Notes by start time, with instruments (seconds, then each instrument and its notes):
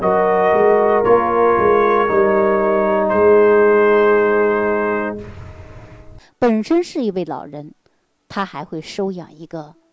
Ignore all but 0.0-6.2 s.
0.00 tuba F#3, trombone F#4, horn A#4, trumpet D#5
0.52 tuba G#3
1.03 tuba A#3, trombone F4, trumpet C#5
1.58 tuba G#3
2.07 tuba G3, trombone D#4
3.08 tuba G#3, horn G#4, trumpet C5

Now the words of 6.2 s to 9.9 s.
本身是一位老人，他还会收养一个